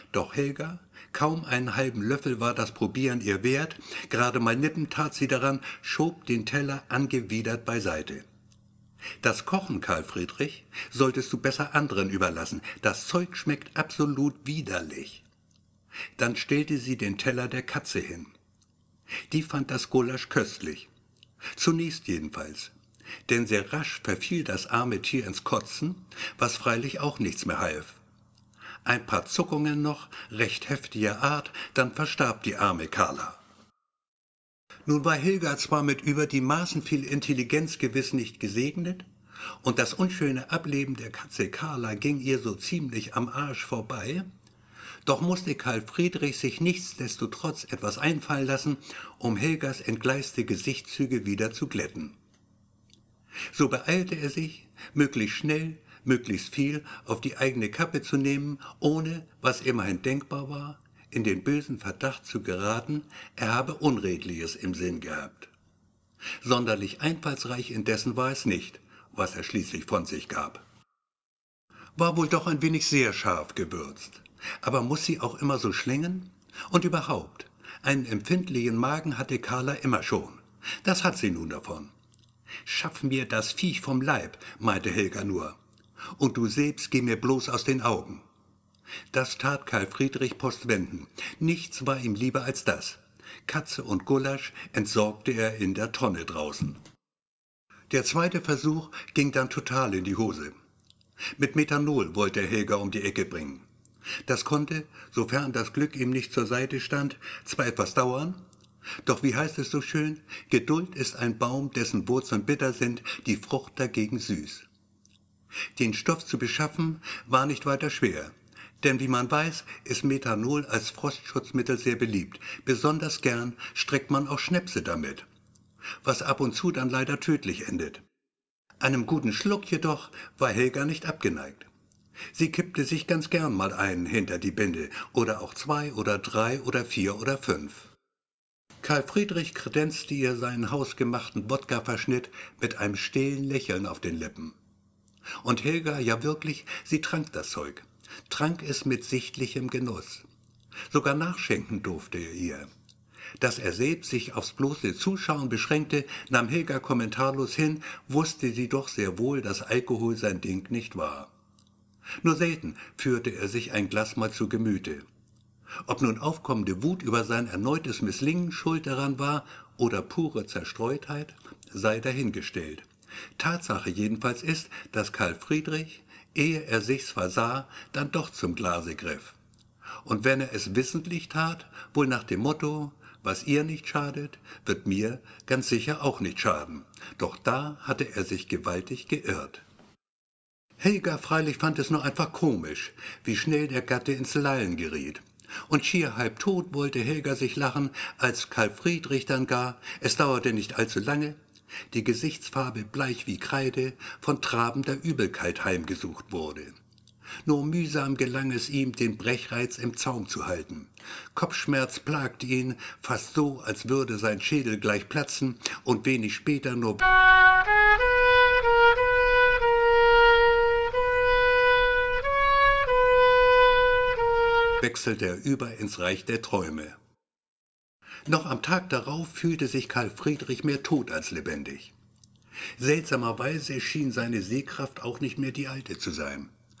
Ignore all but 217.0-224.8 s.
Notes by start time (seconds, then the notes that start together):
217.00 F#4
217.66 G#4
217.98 B4
218.62 A#4
218.96 B4
219.60 A#4
220.93 B4
222.22 C#5
222.86 B4
224.17 A#4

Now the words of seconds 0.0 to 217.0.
Doch Helga, kaum einen halben Löffel war das Probieren ihr wert, gerade mal nippen tat sie daran, schob den Teller angewidert beiseite. Das Kochen, Karl Friedrich, solltest du besser anderen überlassen. Das Zeug schmeckt absolut widerlich. Dann stellte sie den Teller der Katze hin. Die fand das Gulasch köstlich. Zunächst jedenfalls. Denn sehr rasch verfiel das arme Tier ins Kotzen, was freilich auch nichts mehr half. Ein paar Zuckungen noch, recht heftiger Art, dann verstarb die arme Carla. Nun war Hilga zwar mit über die Maßen viel Intelligenz gewiss nicht gesegnet, und das unschöne Ableben der Katze Carla ging ihr so ziemlich am Arsch vorbei, doch musste Karl Friedrich sich nichtsdestotrotz etwas einfallen lassen, um Helgas entgleiste Gesichtszüge wieder zu glätten. So beeilte er sich, möglichst schnell, möglichst viel auf die eigene Kappe zu nehmen, ohne, was immerhin denkbar war, in den bösen Verdacht zu geraten, er habe Unredliches im Sinn gehabt. Sonderlich einfallsreich indessen war es nicht, was er schließlich von sich gab. War wohl doch ein wenig sehr scharf gewürzt. Aber muss sie auch immer so schlingen? Und überhaupt, einen empfindlichen Magen hatte Carla immer schon. Das hat sie nun davon. Schaff mir das Viech vom Leib, meinte Helga nur. Und du selbst geh mir bloß aus den Augen. Das tat Karl Friedrich postwenden. Nichts war ihm lieber als das. Katze und Gulasch entsorgte er in der Tonne draußen. Der zweite Versuch ging dann total in die Hose. Mit Methanol wollte er Helga um die Ecke bringen. Das konnte, sofern das Glück ihm nicht zur Seite stand, zwar etwas dauern, doch wie heißt es so schön, Geduld ist ein Baum, dessen Wurzeln bitter sind, die Frucht dagegen süß. Den Stoff zu beschaffen war nicht weiter schwer, denn wie man weiß, ist Methanol als Frostschutzmittel sehr beliebt. Besonders gern streckt man auch Schnäpse damit, was ab und zu dann leider tödlich endet. Einem guten Schluck jedoch war Helga nicht abgeneigt. Sie kippte sich ganz gern mal einen hinter die Binde, oder auch zwei oder drei oder vier oder fünf. Karl Friedrich kredenzte ihr seinen hausgemachten Wodka-Verschnitt mit einem stillen Lächeln auf den Lippen. Und Helga, ja wirklich, sie trank das Zeug, trank es mit sichtlichem Genuss. Sogar nachschenken durfte er ihr. Dass er selbst sich aufs bloße Zuschauen beschränkte, nahm Helga kommentarlos hin, wusste sie doch sehr wohl, dass Alkohol sein Ding nicht war. Nur selten führte er sich ein Glas mal zu Gemüte. Ob nun aufkommende Wut über sein erneutes Misslingen schuld daran war oder pure Zerstreutheit, sei dahingestellt. Tatsache jedenfalls ist, dass Karl Friedrich, ehe er sich's versah, dann doch zum Glase griff. Und wenn er es wissentlich tat, wohl nach dem Motto, was ihr nicht schadet, wird mir ganz sicher auch nicht schaden. Doch da hatte er sich gewaltig geirrt. Helga freilich fand es nur einfach komisch, wie schnell der Gatte ins Lallen geriet. Und schier halb tot wollte Helga sich lachen, als Karl Friedrich dann gar, es dauerte nicht allzu lange, die Gesichtsfarbe bleich wie Kreide, von trabender Übelkeit heimgesucht wurde. Nur mühsam gelang es ihm, den Brechreiz im Zaum zu halten. Kopfschmerz plagte ihn, fast so, als würde sein Schädel gleich platzen, und wenig später nur